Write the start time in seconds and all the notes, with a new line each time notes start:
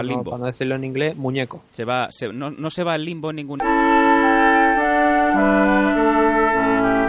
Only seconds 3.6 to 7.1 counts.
3.60 C#4 E4 A4 A5
4.22 G5
4.75 D4 F#5
5.33 G3 B4 E5
5.65 F#5
5.82 E5
5.95 A3 A4
6.52 A2 C#4
6.82 G4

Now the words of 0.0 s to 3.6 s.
al no, para no decirlo en inglés, muñeco. Se va, se- no, no se va al limbo en ningún